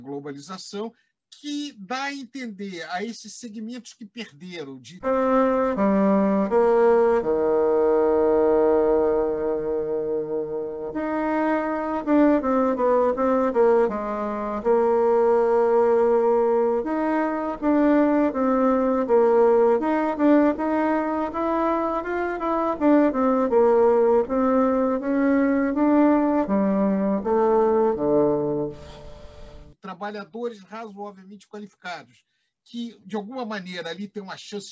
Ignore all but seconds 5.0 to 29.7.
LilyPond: \new Staff \with { instrumentName = "bassoon" } { \time 4/4 \tempo 4 = 81 c'4 g4 ais4 dis4~ | dis1 | dis'4. d'8 c'8 b8 c'8 ais8 | gis4 ais2. |
dis'4 d'4 c'4 ais4 | dis'8 d'8 dis'4 e'4 f'8 e'8 | d'8 c'8 ais4 c'4 cis'4 | d'4 g4 a4 d4 | }